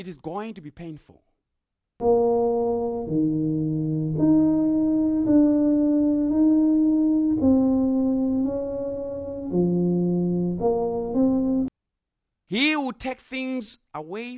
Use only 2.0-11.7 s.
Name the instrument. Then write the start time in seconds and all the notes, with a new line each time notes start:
tuba
2.00 A#3
3.07 D#3
4.18 D#4
5.25 D4
6.30 D#4
7.41 C4
8.43 C#4
9.50 F3
10.60 A#3
11.14 C4